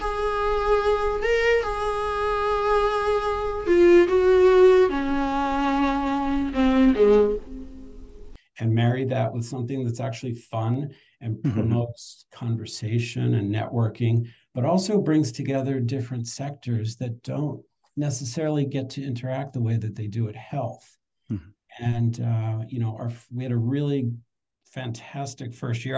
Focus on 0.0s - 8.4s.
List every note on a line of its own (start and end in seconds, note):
0.00 1.22 G#4
1.22 1.63 A#4
1.63 3.66 G#4
3.66 4.07 F4
4.08 4.89 F#4
4.89 6.52 C#4
6.53 6.94 C4
6.95 7.35 G#3